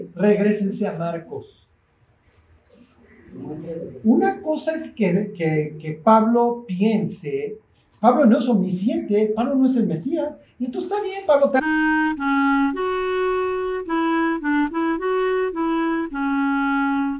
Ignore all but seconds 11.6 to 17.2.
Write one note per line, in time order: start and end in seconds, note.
11.60 12.15 D#4
12.17 12.73 C#4
12.73 13.85 F#4
13.85 14.40 E4
14.40 14.68 D4
14.70 14.98 E4
14.98 15.52 F#4
15.52 16.08 E4
16.10 17.19 C#4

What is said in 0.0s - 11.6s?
regresense a Marcos. Una cosa es que, que, que, Pablo piense, Pablo no es omnisciente, Pablo no es el Mesías, y tú está bien, Pablo, te